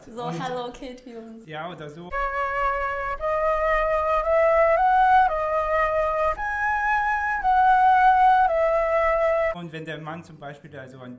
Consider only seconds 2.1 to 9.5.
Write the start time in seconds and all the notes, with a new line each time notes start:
2.11 C#5
3.19 D#5
4.23 E5
4.77 F#5
5.28 D#5
6.36 G#5
7.41 F#5
8.47 E5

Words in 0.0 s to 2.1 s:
So und, Hello Kitty und Ja, oder so.